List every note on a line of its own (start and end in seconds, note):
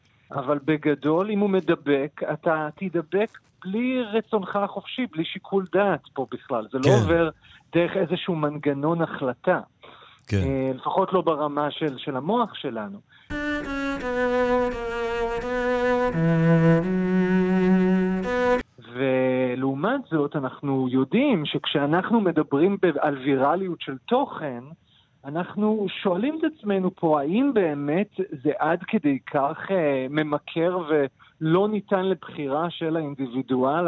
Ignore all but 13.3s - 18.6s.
13.30 13.64 D4
13.65 14.00 C#4
14.01 14.71 B3
14.71 15.42 A#3
15.42 16.12 B3
16.13 16.82 E3
16.82 18.23 F#3
18.23 18.59 B3